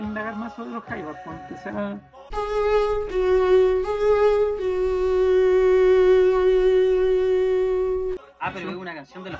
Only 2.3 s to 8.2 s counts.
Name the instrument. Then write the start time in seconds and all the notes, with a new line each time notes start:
viola
2.32 G#4
3.10 F#4
3.84 G#4
4.59 F#4